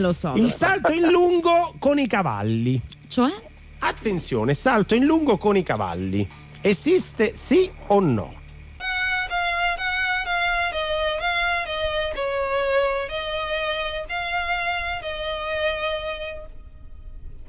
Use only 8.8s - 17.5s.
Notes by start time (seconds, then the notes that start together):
8.80 F#5
9.29 F5
9.77 F#5
10.25 F5
10.72 D#5
11.20 F5
11.65 D#5
12.15 C#5
13.08 D#5
14.09 F5
15.01 D#5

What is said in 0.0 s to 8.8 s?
Eh, lo so. Il lo so. salto in lungo con i cavalli. Cioè? Attenzione, salto in lungo con i cavalli. Esiste sì o no?